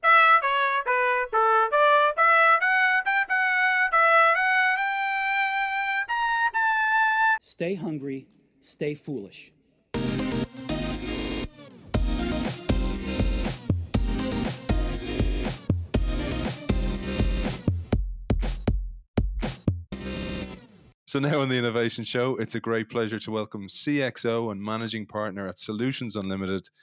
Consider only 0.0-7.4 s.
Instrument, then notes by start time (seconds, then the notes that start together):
trumpet
0.02 E5
0.41 C#5
0.86 B4
1.33 A4
1.71 D5
2.16 E5
2.60 F#5
3.05 G5
3.28 F#5
3.91 E5
4.35 F#5
4.76 G5
6.08 A#5
6.53 A5